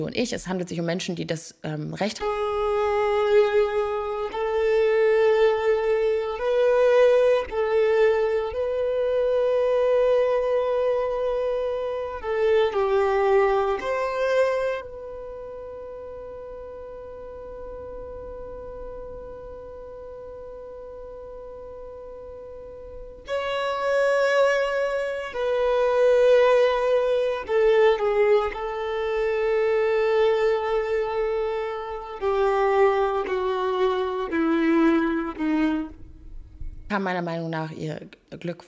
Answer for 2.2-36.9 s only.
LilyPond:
\new Staff \with { instrumentName = "violin" } { \time 4/4 \tempo 4 = 57 gis'2 a'2 | b'4 a'4 b'2~ | b'4. a'8 g'4 c''4 | b'1~ |
b'1 | cis''2 b'2 | a'8 gis'8 a'2.~ | a'8 g'4 fis'4 e'4 dis'8 | }